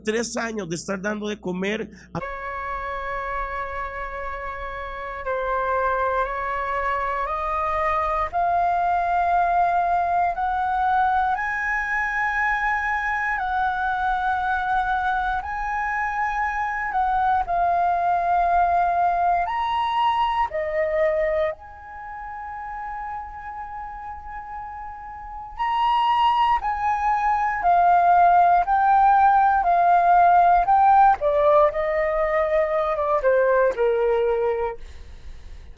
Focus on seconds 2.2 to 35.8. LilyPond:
\new Staff \with { instrumentName = "flute" } { \time 4/4 \tempo 4 = 59 cis''2. c''4 | cis''4 dis''4 f''2 | fis''4 gis''2 fis''4~ | fis''4 gis''4. fis''8 f''4~ |
f''4 ais''4 dis''4 gis''4~ | gis''2. ais''4 | gis''4 f''4 g''4 f''4 | g''8 d''8 dis''4~ dis''16 d''16 c''8 ais'4 | }